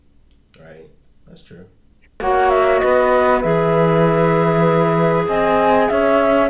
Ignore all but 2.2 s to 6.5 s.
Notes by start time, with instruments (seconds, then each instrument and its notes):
2.20 cello A#3, clarinet F#4, saxophone C#5, flute F#5
2.50 flute E5
2.78 cello B3, saxophone B4, flute D#5
3.41 cello E3, clarinet G#4, flute E5
5.27 cello C4, saxophone D#5, flute G#5
5.88 cello C#4, saxophone C#5, flute E5